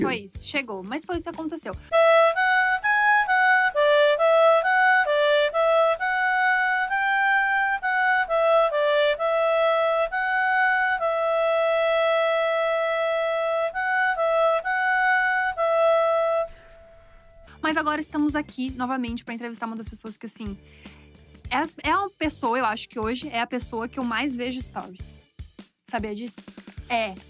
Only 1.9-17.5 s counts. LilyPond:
\new Staff \with { instrumentName = "clarinet" } { \time 4/4 \tempo 4 = 132 e''4 fis''4 gis''4 fis''4 | d''4 e''4 fis''4 d''4 | e''4 fis''2 g''4~ | g''4 fis''4 e''4 d''4 |
e''2 fis''2 | e''1~ | e''2 fis''4 e''4 | fis''2 e''2 | }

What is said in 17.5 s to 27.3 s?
Mas agora estamos aqui novamente pra entrevistar uma das pessoas que, assim. É, é uma pessoa, eu acho que hoje é a pessoa que eu mais vejo stories. Sabia disso? É,